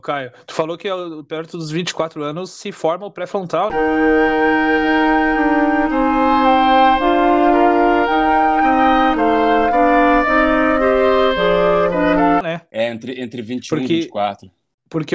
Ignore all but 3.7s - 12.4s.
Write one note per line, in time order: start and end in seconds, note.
3.70 4.80 D#3
3.70 6.99 D#4
3.70 5.89 A#4
3.70 5.88 G5
4.82 5.35 D#4
5.35 5.89 D4
5.89 6.98 C4
5.89 7.52 C5
5.89 6.44 G#5
6.44 6.99 G5
6.98 8.07 D4
6.98 8.06 F4
6.98 8.05 F5
7.52 8.62 A#4
8.05 9.70 D#4
8.05 8.62 D#4
8.05 9.15 G5
8.62 9.14 C4
8.62 9.17 D#5
9.14 9.69 A3
9.14 9.71 C5
9.14 10.23 F5
9.70 10.24 B3
9.70 10.25 D4
9.70 10.80 D5
10.23 11.35 C4
10.23 10.79 D#4
10.23 11.32 D#5
10.79 11.33 G4
10.79 11.89 C5
11.36 12.41 F3
11.36 11.90 G#4
11.36 11.90 D5
11.90 12.41 D4
11.90 12.16 B4
11.90 12.17 D#5
12.16 12.41 A4
12.16 12.41 F5